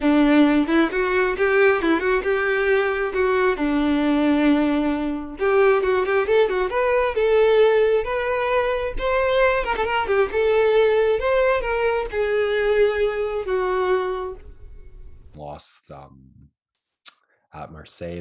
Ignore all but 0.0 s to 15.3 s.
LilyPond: \new Staff \with { instrumentName = "violin" } { \time 4/4 \tempo 4 = 134 d'4. e'8 fis'4 g'4 | e'8 fis'8 g'2 fis'4 | d'1 | g'4 fis'8 g'8 a'8 fis'8 b'4 |
a'2 b'2 | c''4. ais'16 a'16 ais'8 g'8 a'4~ | a'4 c''4 ais'4 gis'4~ | gis'2 fis'2 | }